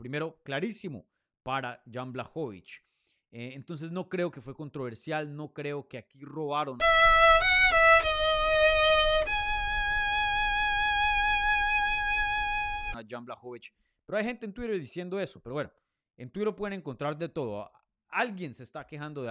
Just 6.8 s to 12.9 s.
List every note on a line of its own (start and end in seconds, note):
6.80 7.41 E5
7.41 7.71 F#5
7.71 8.02 E5
8.02 9.24 D#5
9.26 12.93 G#5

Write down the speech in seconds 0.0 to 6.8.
primero clarísimo para Jan Blachowicz. Eh, entonces no creo que fue controversial, no creo que aquí robaron